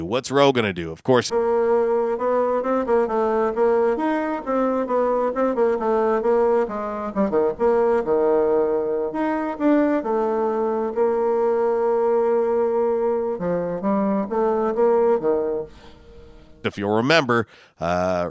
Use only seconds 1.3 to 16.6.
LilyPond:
\new Staff \with { instrumentName = "bassoon" } { \time 4/4 \tempo 4 = 134 ais2 b4 c'8 ais8 | a4 ais4 dis'4 c'4 | b4 c'8 ais8 a4 ais4 | gis4 g8 dis8 ais4 dis4~ |
dis4. dis'4 d'4 a8~ | a4. ais2~ ais8~ | ais2. f4 | g4 a4 ais4 dis4 | }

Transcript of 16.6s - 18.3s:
if you'll remember, uh,